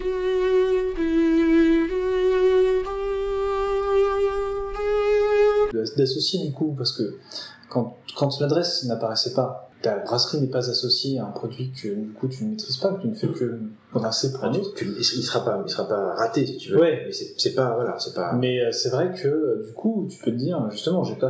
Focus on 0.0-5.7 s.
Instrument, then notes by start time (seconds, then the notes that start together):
viola
0.00 F#4
0.97 E4
1.88 F#4
2.84 G4
4.74 G#4